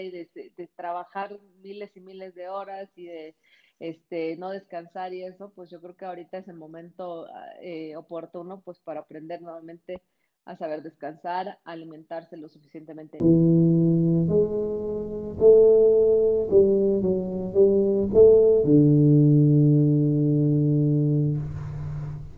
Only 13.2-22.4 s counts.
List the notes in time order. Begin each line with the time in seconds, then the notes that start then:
13.20 E3
14.28 G#3
15.39 A3
16.50 G3
17.01 F#3
17.53 G3
18.13 A3
18.64 D3